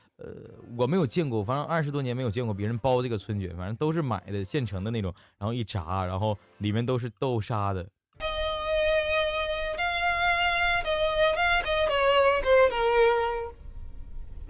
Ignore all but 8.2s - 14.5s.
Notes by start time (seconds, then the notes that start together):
8.20 D#5
9.77 F5
10.84 D#5
11.36 F5
11.65 D#5
11.89 C#5
12.43 C5
12.70 A#4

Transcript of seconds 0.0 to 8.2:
呃，我没有见过，反正二十多年没有见过别人包这个春卷，反正都是买的现成的那种，然后一炸，然后里面都是豆沙的